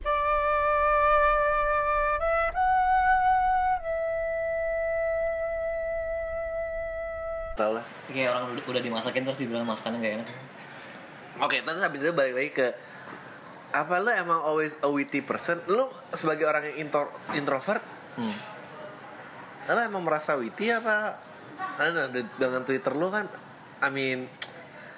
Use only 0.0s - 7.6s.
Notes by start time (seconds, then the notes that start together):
0.04 D5
2.19 E5
2.53 F#5
3.78 E5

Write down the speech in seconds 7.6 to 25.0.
tau lah Kayak orang udah, dimasakin terus dibilang masakannya gak enak. Oke, terus habis itu balik lagi ke apa lu emang always a witty person? Lu sebagai orang yang intro, introvert, Hmm. lu emang merasa witty apa? Karena dengan Twitter lu kan, I mean